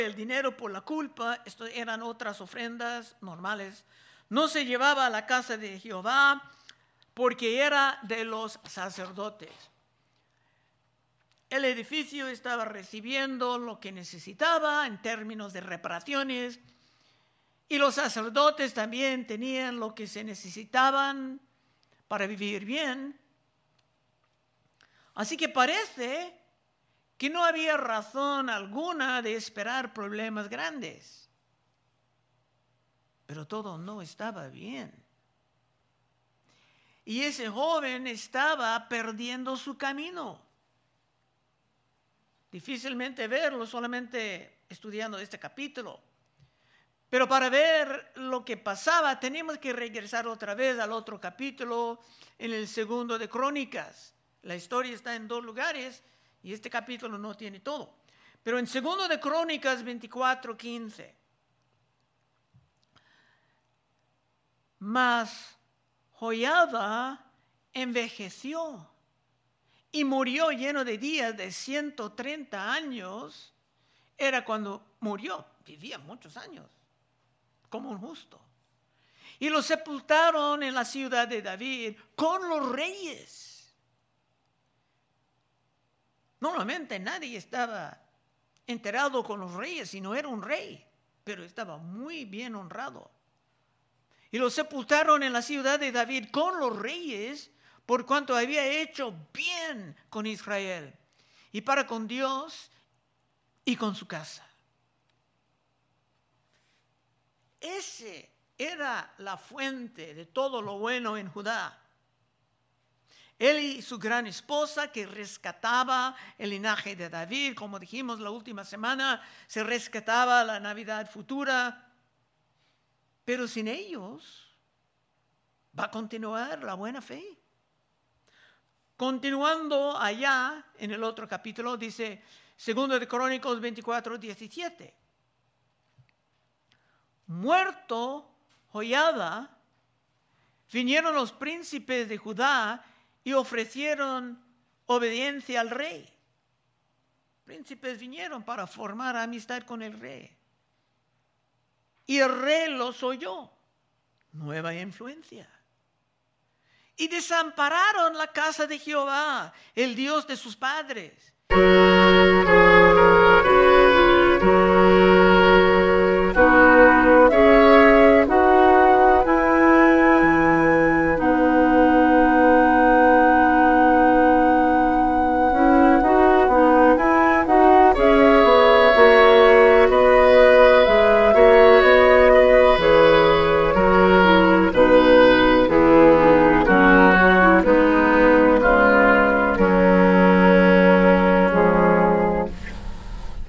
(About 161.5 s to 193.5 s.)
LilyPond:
<<
  \new Staff \with { instrumentName = "flute" } { \time 4/4 \tempo 4 = 62 cis''1~ | cis''4 b'4 e''4 fis''4 | gis''2 fis''2~ | fis''1 |
gis''8 fis''8 e''2 dis''4 | e''4 dis''4 cis''2 | b'4 gis'4 ais'8 cis''8 b'4~ | b'4 ais'2 gis'4 | }
  \new Staff \with { instrumentName = "oboe" } { \time 4/4 ais'4 gis'8 ais'8 b'4 ais'4~ | ais'4 fis'4 cis''4 b'4~ | b'1~ | b'1~ |
b'4 cis''2 b'4~ | b'8 cis''4 b'4. ais'4 | b'4 b4 fis'4 b4 | f'4 cis'2. | }
  \new Staff \with { instrumentName = "clarinet" } { \time 4/4 fis'4 gis'4 fis'8 f'8 fis'4~ | fis'4 dis'4 gis'4 fis'4 | e'2 dis'2~ | dis'2~ dis'8 e'8 fis'8 dis'8 |
e'8 fis'8 gis'4 fis'2 | gis'8 fis'4. gis'4 fis'8 e'8 | dis'4 e'8 dis'8 cis'8 fis'16 e'16 dis'4 | gis4 fis2 gis4 | }
  \new Staff \with { instrumentName = "bassoon" } { \time 4/4 fis4 f4 cis4 fis4~ | fis4 b4 cis'4 dis'4 | e'4 e4 b2~ | b2~ b8 cis'8 dis'8 b8 |
e'8 dis'8 cis'8 b8 ais4 b4 | gis8 ais8 b4 e4 fis4 | b,4 e4 fis4 gis4 | cis4 fis2 f4 | }
>>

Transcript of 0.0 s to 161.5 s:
y el dinero por la culpa, esto eran otras ofrendas normales, no se llevaba a la casa de Jehová porque era de los sacerdotes. El edificio estaba recibiendo lo que necesitaba en términos de reparaciones y los sacerdotes también tenían lo que se necesitaban para vivir bien. Así que parece que no había razón alguna de esperar problemas grandes. Pero todo no estaba bien. Y ese joven estaba perdiendo su camino. Difícilmente verlo solamente estudiando este capítulo. Pero para ver lo que pasaba, tenemos que regresar otra vez al otro capítulo, en el segundo de Crónicas. La historia está en dos lugares y este capítulo no tiene todo. Pero en segundo de Crónicas 24, 15. Mas Joyada envejeció y murió lleno de días de 130 años. Era cuando murió, vivía muchos años como un justo. Y lo sepultaron en la ciudad de David con los reyes. Normalmente nadie estaba enterado con los reyes, sino era un rey, pero estaba muy bien honrado. Y lo sepultaron en la ciudad de David con los reyes por cuanto había hecho bien con Israel y para con Dios y con su casa. Ese era la fuente de todo lo bueno en Judá. Él y su gran esposa que rescataba el linaje de David, como dijimos la última semana, se rescataba la Navidad futura. Pero sin ellos va a continuar la buena fe. Continuando allá en el otro capítulo, dice segundo de Crónicos 24, 17 muerto Joyada, vinieron los príncipes de Judá y ofrecieron obediencia al rey. Príncipes vinieron para formar amistad con el rey. Y el rey los oyó. Nueva influencia. Y desampararon la casa de Jehová, el Dios de sus padres,